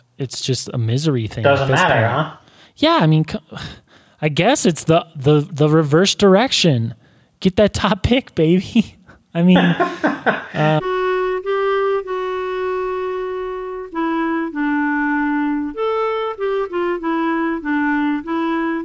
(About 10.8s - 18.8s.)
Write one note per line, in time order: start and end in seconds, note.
10.80 11.42 F#4
11.43 12.03 G4
12.03 13.89 F#4
13.92 14.51 E4
14.51 15.74 D4
15.74 16.36 A4
16.37 16.68 G4
16.69 16.99 F4
16.99 17.61 E4
17.61 18.23 D4
18.23 18.84 E4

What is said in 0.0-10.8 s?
it's just a misery thing. Doesn't matter, point. huh? Yeah, I mean, I guess it's the the the reverse direction. Get that top pick, baby. I mean,